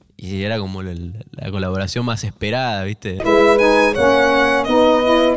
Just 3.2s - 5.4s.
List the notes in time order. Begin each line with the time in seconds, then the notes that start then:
3.20 G#3 E4 B4 E5
3.57 D#4 G#5
3.93 A#3 C#4 C#5 F#5
4.63 B3 D#4 B4 D#5
5.03 E4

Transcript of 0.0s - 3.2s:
Y era como la, la colaboración más esperada, ¿viste?